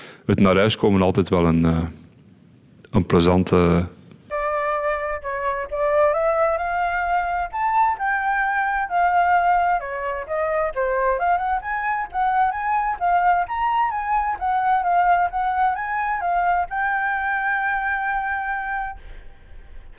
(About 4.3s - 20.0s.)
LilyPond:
\new Staff \with { instrumentName = "flute" } { \time 4/4 \tempo 4 = 131 d''2 cis''4 d''4 | e''4 f''2 a''4 | g''2 f''2 | cis''4 dis''4 c''4 f''8 fis''8 |
gis''4 fis''4 gis''4 f''4 | ais''4 gis''4 fis''4 f''4 | fis''4 gis''4 f''4 g''4~ | g''1 | }